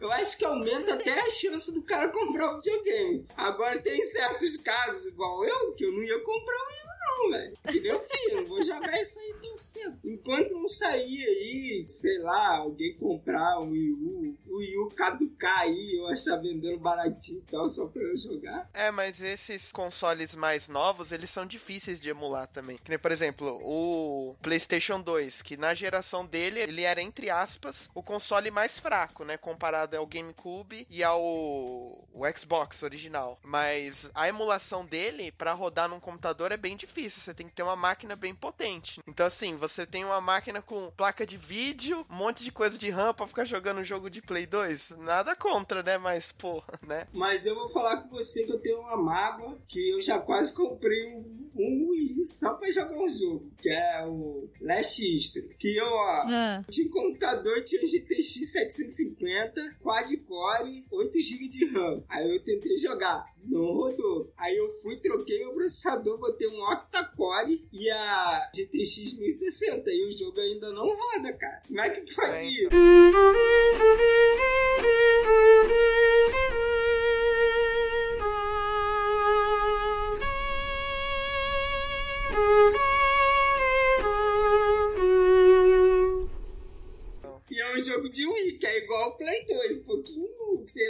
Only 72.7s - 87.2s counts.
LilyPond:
\new Staff \with { instrumentName = "viola" } { \time 4/4 \tempo 4 = 142 f'4 g'8 ais'4 a'8 ais'4 | c''4 ais'4 a'4 ais'4~ | ais'8 c''8 ais'2.~ | ais'4 gis'2.~ |
gis'4.~ gis'16 cis''2~ cis''16~ | cis''2~ cis''8. gis'4 cis''16~ | cis''4.~ cis''16 c''4 gis'4~ gis'16~ | gis'4 fis'2. | }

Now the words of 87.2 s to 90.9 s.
isso? E é um jogo de Wii, que é igual ao Play 2, um pouquinho, sei